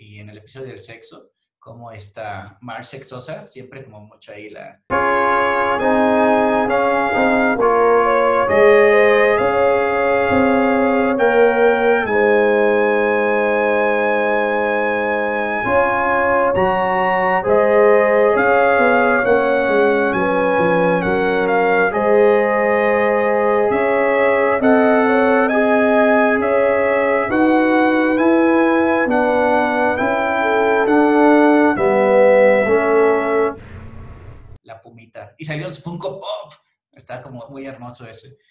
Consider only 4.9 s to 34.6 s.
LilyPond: <<
  \new Staff \with { instrumentName = "trumpet" } { \time 4/4 \tempo 4 = 67 cis''4 gis''4 f''4 cis''4 | dis''4 f''2 g''4 | gis''1~ | gis''4 ais''4 dis''4 f''4 |
fis''4 gis''4 fis''8 f''8 dis''4~ | dis''4 e''4 fis''4 gis''4 | e''4 fis''4 gis''4 fis''4 | g''4 fis''4 e''2 | }
  \new Staff \with { instrumentName = "horn" } { \time 4/4 gis'2. ais'8 cis''8~ | cis''8 c''8 cis''2. | c''1 | cis''2 c''4 cis''4~ |
cis''4 b'4 ais'4 c''4~ | c''4 cis''4 dis''8 cis''8 dis''4 | cis''4 b'2.~ | b'8 a'4. b'4 a'4 | }
  \new Staff \with { instrumentName = "trombone" } { \time 4/4 f'4 dis'4 cis'8 dis'8 f'4 | gis'2. ais'4 | dis'1 | f'4 fis'4 gis'2 |
cis'2. gis'4~ | gis'2 a'4 gis'4~ | gis'4 fis'4 e'4 d'4 | e'4 d'4 b4 cis'4 | }
  \new Staff \with { instrumentName = "tuba" } { \time 4/4 cis'4 c'4 cis'8 c'8 ais4 | gis4 cis'4 c'4 ais4 | gis1 | cis'4 fis4 gis4 cis'8 b8 |
ais8 gis8 fis8 f8 fis4 gis4~ | gis4 cis'4 c'2 | cis'4 dis'4 e'4 b4 | cis'4 d'4 g4 a4 | }
>>